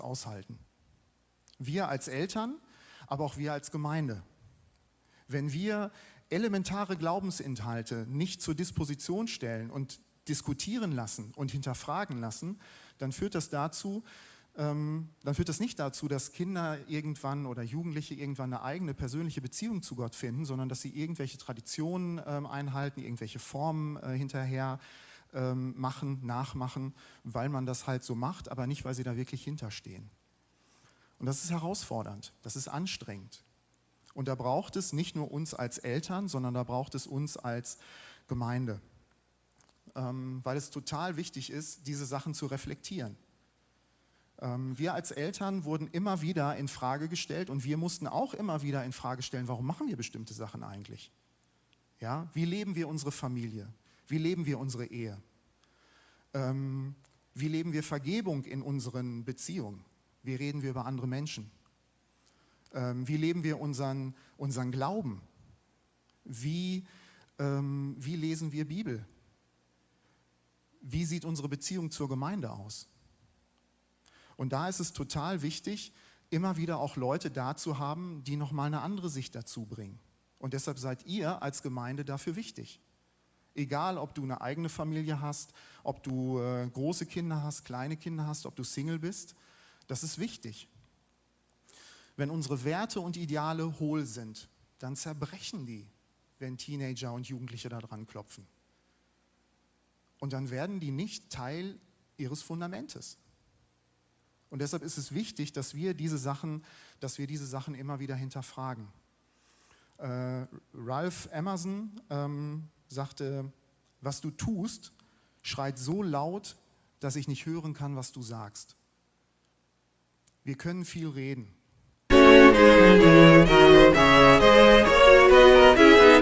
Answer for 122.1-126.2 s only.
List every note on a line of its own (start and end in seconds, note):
122.10 122.54 A3
122.10 122.52 C#4
122.10 122.55 F#4
122.10 122.52 C#5
122.52 122.77 G#3
122.52 122.98 D#4
122.52 123.46 G#4
122.52 122.98 C5
122.78 123.01 F#3
122.98 123.47 E3
122.98 123.44 E4
122.98 123.45 C#5
123.45 123.92 D#3
123.45 123.93 F#4
123.45 123.70 A#4
123.45 123.90 D#5
123.72 123.95 C5
123.94 124.40 C#3
123.94 125.06 G#4
123.94 124.40 C#5
123.94 124.40 E5
124.40 124.86 G#3
124.40 124.84 C5
124.40 124.85 D#5
124.84 125.30 A#3
124.84 125.28 C#5
124.84 125.31 C#5
125.06 125.75 F#4
125.28 125.76 B3
125.28 125.51 B4
125.28 125.76 D#5
125.53 125.76 A#4
125.76 125.98 C#4
125.76 125.99 E4
125.76 126.21 G#4
125.76 126.21 E5
125.98 126.21 B3
125.98 126.21 D#4